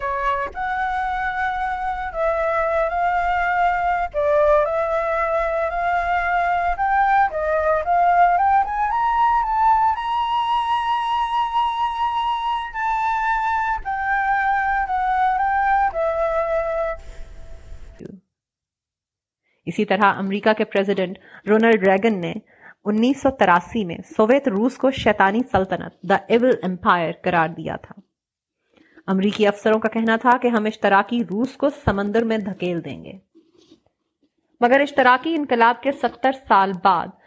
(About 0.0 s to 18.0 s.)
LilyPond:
\new Staff \with { instrumentName = "flute" } { \time 4/4 \tempo 4 = 113 cis''4 fis''2. | e''4. f''2~ f''16 d''16~ | d''8. e''2 f''4~ f''16~ | f''8. g''4 dis''4 f''4 g''16~ |
g''16 gis''8 ais''4 a''4 ais''4~ ais''16~ | ais''1 | a''2 g''2 | fis''4 g''4 e''2 | }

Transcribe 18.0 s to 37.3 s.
اسی طرح امریکہ کے پریزیڈنٹ رونلڈ ریگن نے انیس سو تراسی میں سوویت روس کو شیطانی سلطنت قرار دیا تھا امریکی افسروں کا کہنا تھا کہ ہم اشتراکی روس کو سمندر میں دھکیل دیں گے مگر اشتراکی انقلاب کے ستر سال بعد